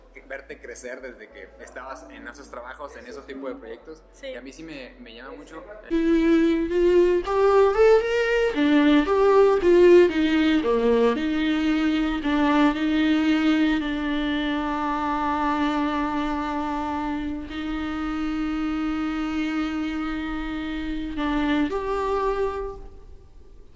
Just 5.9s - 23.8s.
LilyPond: \new Staff \with { instrumentName = "viola" } { \time 4/4 \tempo 4 = 114 e'4. f'4 g'4 a'8 | ais'4 d'4 g'4 f'4 | dis'4 ais4 dis'2 | d'4 dis'2 d'4~ |
d'1~ | d'2 dis'2~ | dis'1~ | dis'4 d'4 g'2 | }